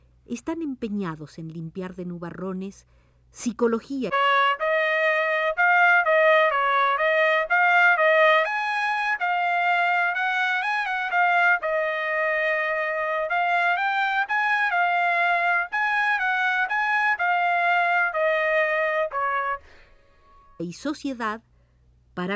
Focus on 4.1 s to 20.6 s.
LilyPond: \new Staff \with { instrumentName = "trumpet" } { \time 4/4 \tempo 4 = 124 cis''4 dis''2 f''4 | dis''4 cis''4 dis''4 f''4 | dis''4 gis''4. f''4.~ | f''8 fis''4 gis''8 fis''8 f''4 dis''8~ |
dis''2. f''4 | g''4 gis''4 f''2 | gis''4 fis''4 gis''4 f''4~ | f''4 dis''2 cis''4 | }